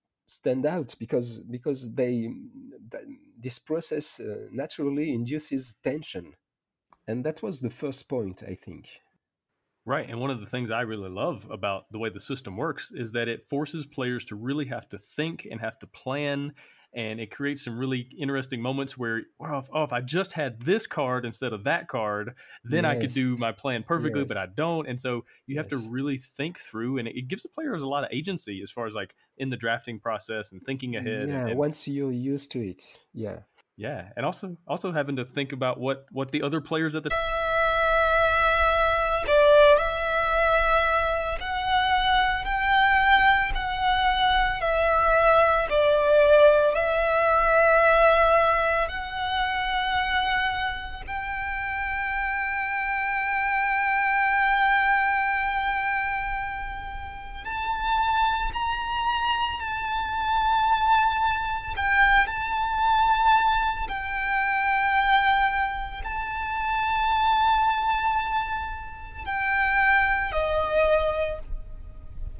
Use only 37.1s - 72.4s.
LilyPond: \new Staff \with { instrumentName = "violin" } { \time 4/4 \tempo 4 = 56 e''2 d''8 e''4. | fis''4 g''4 fis''4 e''4 | d''4 e''2 fis''4~ | fis''4 g''2.~ |
g''2. a''4 | ais''4 a''2 g''8 a''8~ | a''4 g''2 a''4~ | a''2 g''4 dis''4 | }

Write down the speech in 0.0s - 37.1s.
stand out because because they this process uh, naturally induces tension and that was the first point i think Right. And one of the things I really love about the way the system works is that it forces players to really have to think and have to plan. And it creates some really interesting moments where, well, if, oh, if I just had this card instead of that card, then yes. I could do my plan perfectly, yes. but I don't. And so you have to really think through, and it gives the players a lot of agency as far as like in the drafting process and thinking ahead. Yeah, and, once you're used to it. Yeah. Yeah, and also also having to think about what what the other players at the